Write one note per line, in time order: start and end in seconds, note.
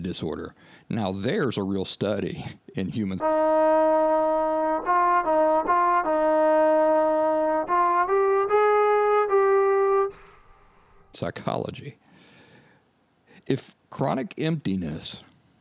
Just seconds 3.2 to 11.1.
3.20 4.82 D#4
4.85 5.24 F4
5.24 5.65 D#4
5.67 6.04 F4
6.04 7.66 D#4
7.67 8.07 F4
8.07 8.48 G4
8.49 9.29 G#4
9.29 10.10 G4